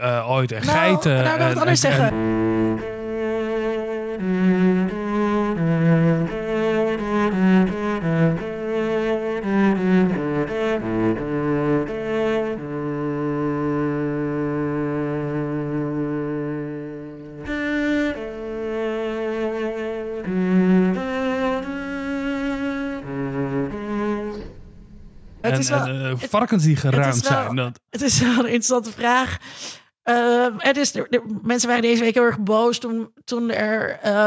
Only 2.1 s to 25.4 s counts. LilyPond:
\new Staff \with { instrumentName = "cello" } { \time 4/4 \tempo 4 = 86 a,4 a2 fis4 | gis4 e4 a4 gis8 fis8 | gis8 e8 a4. g8 fis8 d8 | a8 a,8 d4 a4 d4~ |
d1~ | d2 d'4 a4~ | a2 fis4 c'4 | cis'2 cis4 gis4 | }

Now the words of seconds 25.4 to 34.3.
En, het is wel, en, uh, varkens die geruimd wel, zijn. Dat... Het is wel een interessante vraag. Uh, het is, de, de, mensen waren deze week heel erg boos toen, toen er